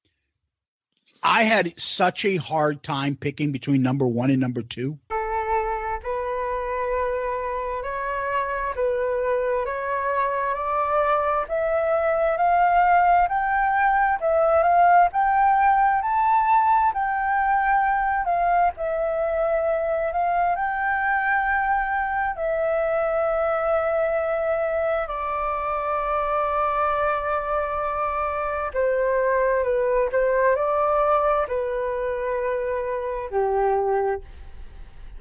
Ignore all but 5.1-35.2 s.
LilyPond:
\new Staff \with { instrumentName = "flute" } { \time 4/4 \tempo 4 = 66 a'4 b'2 cis''4 | b'4 cis''4 d''4 e''4 | f''4 g''4 e''8 f''8 g''4 | a''4 g''4. f''8 e''4~ |
e''8 f''8 g''2 e''4~ | e''2 d''2~ | d''2 c''4 b'8 c''8 | d''4 b'2 g'4 | }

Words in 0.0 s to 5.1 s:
I had such a hard time picking between number one and number two.